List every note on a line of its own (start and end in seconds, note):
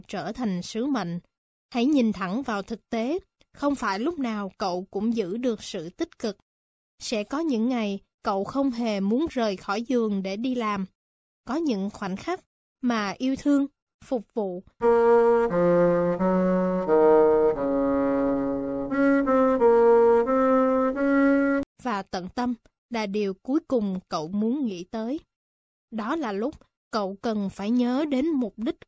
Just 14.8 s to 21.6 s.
14.81 15.49 A#3
15.49 16.17 F3
16.18 16.85 F#3
16.85 17.54 D#3
17.54 18.89 C#3
18.89 19.23 C#4
19.25 19.58 C4
19.58 20.25 A#3
20.25 20.93 C4
20.94 21.62 C#4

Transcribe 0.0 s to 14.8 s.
trở thành sứ mệnh. Hãy nhìn thẳng vào thực tế, không phải lúc nào cậu cũng giữ được sự tích cực. Sẽ có những ngày cậu không hề muốn rời khỏi giường để đi làm. Có những khoảnh khắc mà yêu thương, phục vụ